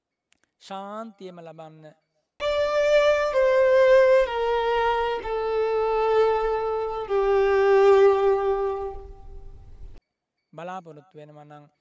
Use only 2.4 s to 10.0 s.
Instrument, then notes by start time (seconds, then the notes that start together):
violin
2.40 D5
3.33 C5
4.26 A#4
5.23 A4
7.07 G4